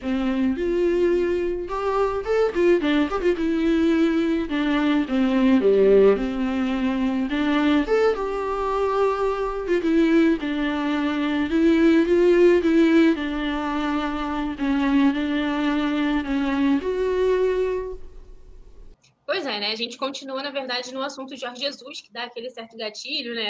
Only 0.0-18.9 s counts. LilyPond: \new Staff \with { instrumentName = "viola" } { \time 4/4 \tempo 4 = 107 c'4 f'2 g'4 | a'8 f'8 d'8 g'16 f'16 e'2 | d'4 c'4 g4 c'4~ | c'4 d'4 a'8 g'4.~ |
g'4~ g'16 f'16 e'4 d'4.~ | d'8 e'4 f'4 e'4 d'8~ | d'2 cis'4 d'4~ | d'4 cis'4 fis'2 | }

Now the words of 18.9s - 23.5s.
Pois é, né? A gente continua, na verdade, no assunto Jorge Jesus, que dá aquele certo gatilho, né?